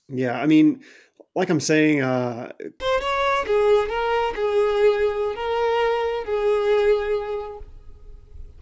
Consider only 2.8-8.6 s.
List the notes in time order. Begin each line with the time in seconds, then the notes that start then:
2.80 C5
3.00 C#5
3.46 G#4
3.88 A#4
4.35 G#4
5.35 A#4
6.24 G#4